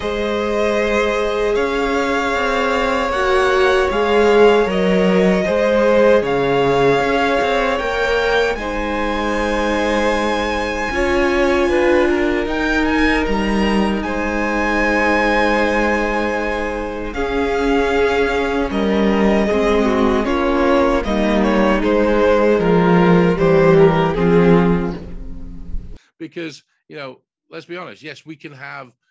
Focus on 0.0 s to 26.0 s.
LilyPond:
<<
  \new Staff \with { instrumentName = "violin" } { \time 4/4 \tempo 4 = 77 dis''2 f''2 | fis''4 f''4 dis''2 | f''2 g''4 gis''4~ | gis''1 |
g''8 gis''8 ais''4 gis''2~ | gis''2 f''2 | dis''2 cis''4 dis''8 cis''8 | c''4 ais'4 c''8 ais'8 gis'4 | }
  \new Staff \with { instrumentName = "violin" } { \time 4/4 c''2 cis''2~ | cis''2. c''4 | cis''2. c''4~ | c''2 cis''4 b'8 ais'8~ |
ais'2 c''2~ | c''2 gis'2 | ais'4 gis'8 fis'8 f'4 dis'4~ | dis'4 f'4 g'4 f'4 | }
  \new Staff \with { instrumentName = "viola" } { \time 4/4 gis'1 | fis'4 gis'4 ais'4 gis'4~ | gis'2 ais'4 dis'4~ | dis'2 f'2 |
dis'1~ | dis'2 cis'2~ | cis'4 c'4 cis'4 ais4 | gis2 g4 c'4 | }
  \new Staff \with { instrumentName = "cello" } { \time 4/4 gis2 cis'4 c'4 | ais4 gis4 fis4 gis4 | cis4 cis'8 c'8 ais4 gis4~ | gis2 cis'4 d'4 |
dis'4 g4 gis2~ | gis2 cis'2 | g4 gis4 ais4 g4 | gis4 f4 e4 f4 | }
>>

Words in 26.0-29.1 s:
Because, you know, let's be honest, yes, we can have